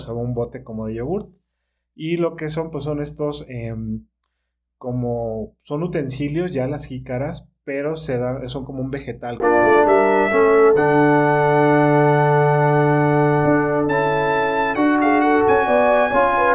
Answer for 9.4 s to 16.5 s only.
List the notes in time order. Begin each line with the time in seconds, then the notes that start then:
9.40 A#3 D4 F4 D5
9.64 A3
9.85 G3 A#4 E5
10.30 A3 C#4 A4
10.74 D3 D4 F#5
13.44 D4
13.87 C#4 E4 A5
14.75 D4 F#4 F#5
15.01 G#4 F5
15.21 A4 F#5
15.47 C#4 G#5
15.66 B3 D5
16.10 C#4 F4 C#5
16.36 B4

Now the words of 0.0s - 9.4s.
usaba un bote como de yogurt y lo que son, pues son estos, em, como, son utensilios ya las jícaras, pero se son como un vegetal,